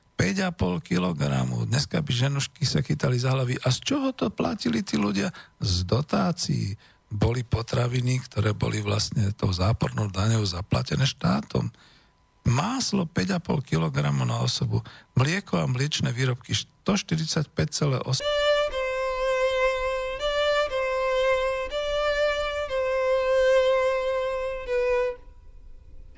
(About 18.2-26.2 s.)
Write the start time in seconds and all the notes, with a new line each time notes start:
18.20 D5
18.71 C5
20.19 D5
20.69 C5
21.70 D5
22.68 C5
24.66 B4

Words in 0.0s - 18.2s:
5,5 kg. Dneska by ženušky sa chytali za hlavy. A z čoho to platili tí ľudia? Z dotácií. Boli potraviny, ktoré boli vlastne tou zápornou daňou zaplatené štátom. Máslo 5,5 kg na osobu, mlieko a mliečne výrobky 145,8